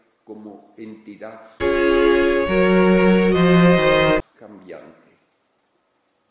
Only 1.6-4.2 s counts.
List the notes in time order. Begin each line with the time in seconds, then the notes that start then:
1.60 C#4 F4 G#4 C#5
2.47 F#3 F#4 A#4
3.31 F3 C5 D#5
3.76 D#3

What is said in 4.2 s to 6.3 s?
cambiante.